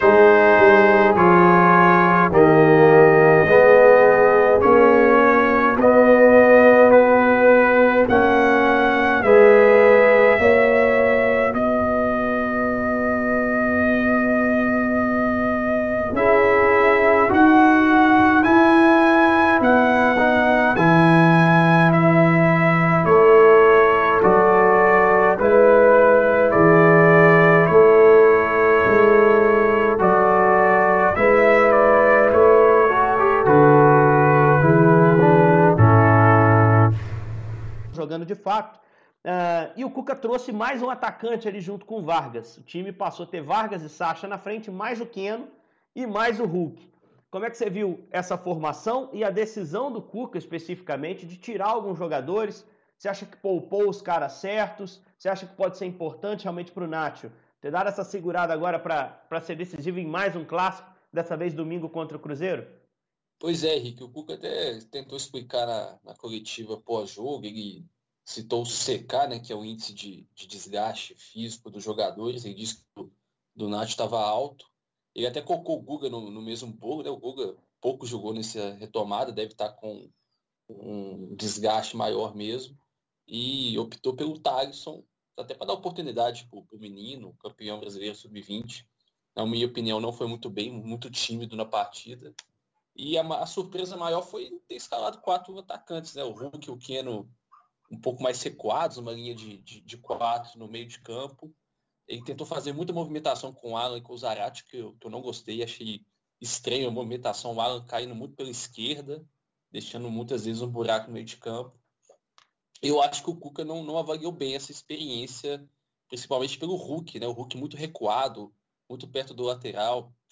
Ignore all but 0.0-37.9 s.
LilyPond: <<
  \new Staff \with { instrumentName = "trumpet" } { \time 4/4 \tempo 4 = 52 c''4 cis''4 dis''2 | cis''4 dis''4 b'4 fis''4 | e''2 dis''2~ | dis''2 e''4 fis''4 |
gis''4 fis''4 gis''4 e''4 | cis''4 d''4 b'4 d''4 | cis''2 d''4 e''8 d''8 | cis''4 b'2 a'4 | }
  \new Staff \with { instrumentName = "horn" } { \time 4/4 gis'2 g'4 gis'4~ | gis'8 fis'2.~ fis'8 | b'4 cis''4 b'2~ | b'2 gis'4 b'4~ |
b'1 | a'2 b'4 gis'4 | a'2. b'4~ | b'8 a'4. gis'4 e'4 | }
  \new Staff \with { instrumentName = "trombone" } { \time 4/4 dis'4 f'4 ais4 b4 | cis'4 b2 cis'4 | gis'4 fis'2.~ | fis'2 e'4 fis'4 |
e'4. dis'8 e'2~ | e'4 fis'4 e'2~ | e'2 fis'4 e'4~ | e'8 fis'16 g'16 fis'4 e'8 d'8 cis'4 | }
  \new Staff \with { instrumentName = "tuba" } { \time 4/4 gis8 g8 f4 dis4 gis4 | ais4 b2 ais4 | gis4 ais4 b2~ | b2 cis'4 dis'4 |
e'4 b4 e2 | a4 fis4 gis4 e4 | a4 gis4 fis4 gis4 | a4 d4 e4 a,4 | }
>>